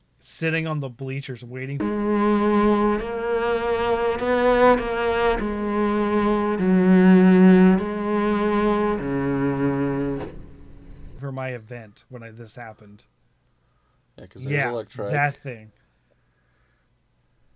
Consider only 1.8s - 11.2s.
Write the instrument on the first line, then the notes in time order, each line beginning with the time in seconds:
cello
1.80 G#3
2.99 A#3
4.19 B3
4.78 A#3
5.39 G#3
6.58 F#3
7.78 G#3
8.98 C#3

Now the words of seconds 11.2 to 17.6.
for my event when I, this happened. Yeah, because yeah, Electrike. that thing.